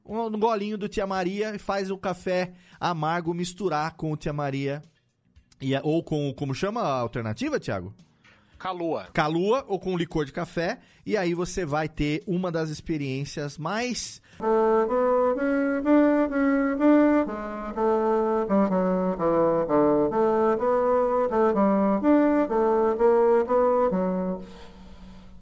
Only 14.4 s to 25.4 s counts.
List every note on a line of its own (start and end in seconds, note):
14.40 14.87 A3
14.87 15.34 B3
15.34 15.82 C#4
15.83 16.29 D4
16.29 16.77 C#4
16.78 17.26 D4
17.26 17.73 G#3
17.74 18.46 A3
18.48 18.69 G3
18.69 19.17 F#3
19.17 19.65 E3
19.67 20.10 D3
20.10 20.57 A3
20.58 21.29 B3
21.30 21.53 A3
21.53 22.01 G3
22.01 22.48 D4
22.48 22.96 A3
22.98 23.45 A#3
23.46 23.90 B3
23.90 24.38 F#3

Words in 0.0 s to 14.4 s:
um golinho do Tia Maria e faz o café amargo misturar com o Tia Maria. E, a- ou com, como chama a alternativa, Thiago? Calua. Calua ou com licor de café. E aí você vai ter uma das experiências mais.